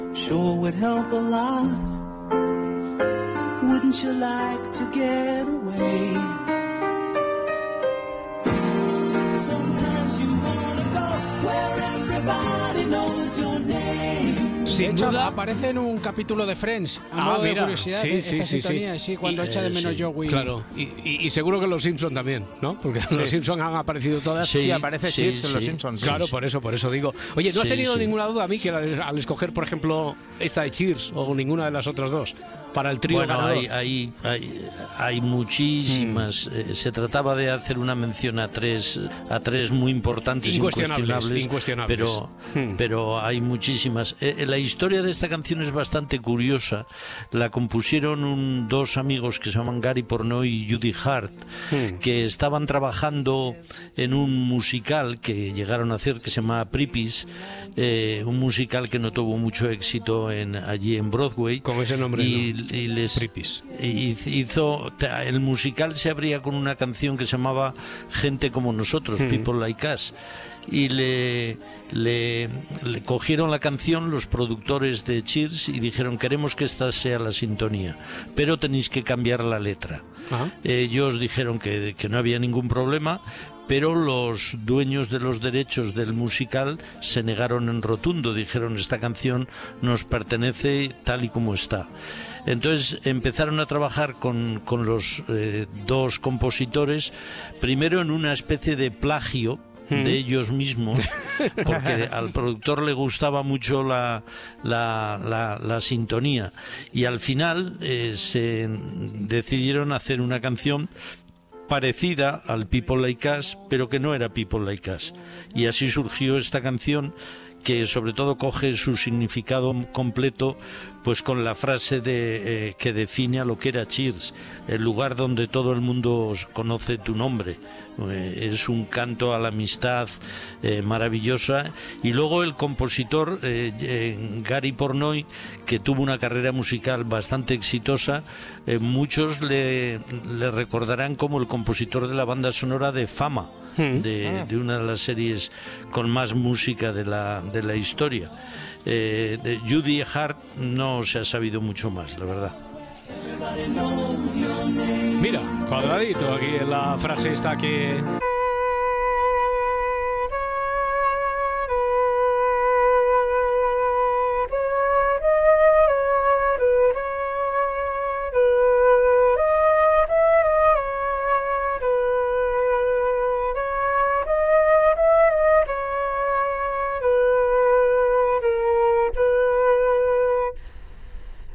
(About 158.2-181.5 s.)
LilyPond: \new Staff \with { instrumentName = "flute" } { \time 4/4 \tempo 4 = 86 b'2. cis''4~ | cis''4 b'2.~ | b'4 cis''4 dis''4 cis''4 | b'8 cis''2 b'4. |
dis''4 e''8 dis''8 cis''4. b'8~ | b'2 cis''4 dis''4 | e''8 dis''8 cis''2 b'4~ | b'4 ais'4 b'2 | }